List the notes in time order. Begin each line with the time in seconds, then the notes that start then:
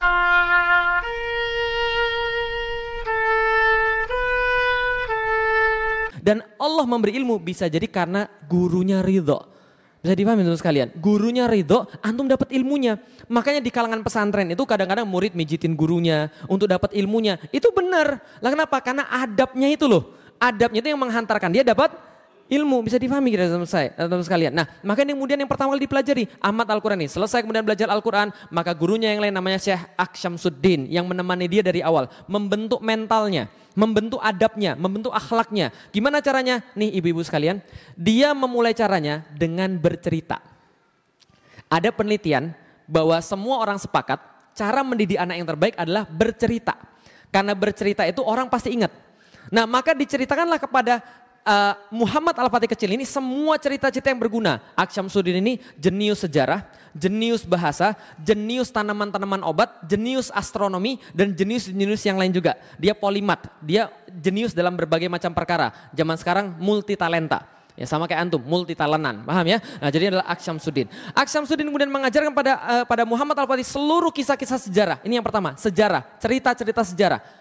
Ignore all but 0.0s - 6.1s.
0.01 F4
1.02 A#4
3.05 A4
4.09 B4
5.08 A4